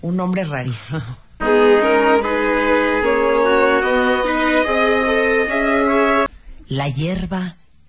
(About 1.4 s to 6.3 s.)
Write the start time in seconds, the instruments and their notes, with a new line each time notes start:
1.40 bassoon G#3, viola B3, trumpet D#4, violin G#4
1.80 viola C#4, violin A#4
2.21 viola D#4, trumpet G#4, violin B4
3.01 bassoon A#3, viola C#4, violin C#5
3.44 trumpet F#4
3.82 viola B3, bassoon B3, violin D#5
4.23 viola D#4, trumpet B4
4.63 bassoon C4, viola G#4, trumpet D#5
5.07 viola A4
5.46 bassoon C#4, viola G#4, violin E5
5.87 trumpet C#5